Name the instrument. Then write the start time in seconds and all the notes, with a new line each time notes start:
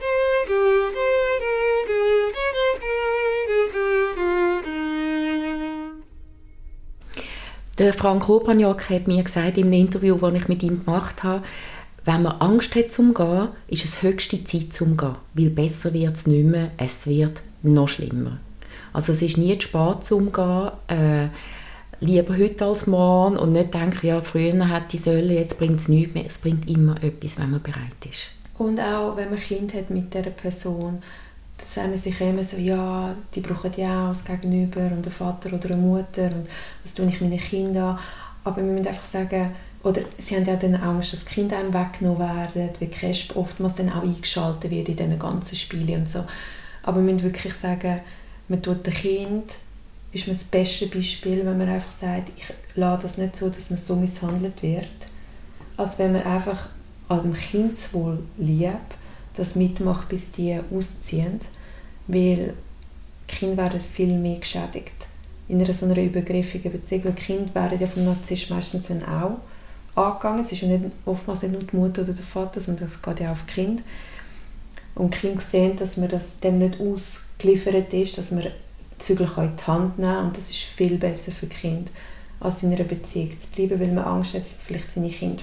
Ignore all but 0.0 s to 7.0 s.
violin
0.00 C5
0.47 G4
0.94 C5
1.40 A#4
1.87 G#4
2.34 C#5
2.53 C5
2.81 A#4
3.46 G#4
3.73 G4
4.16 F4
4.63 D#4